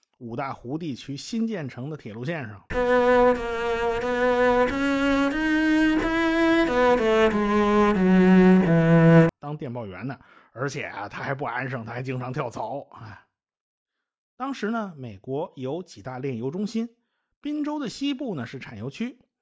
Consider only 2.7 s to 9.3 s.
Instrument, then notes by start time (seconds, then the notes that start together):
cello
2.73 B3
3.36 A#3
4.02 B3
4.69 C#4
5.31 D#4
6.02 E4
6.67 B3
6.98 A3
7.31 G#3
7.95 F#3
8.66 E3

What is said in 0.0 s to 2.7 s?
五大湖地区新建成的铁路线上。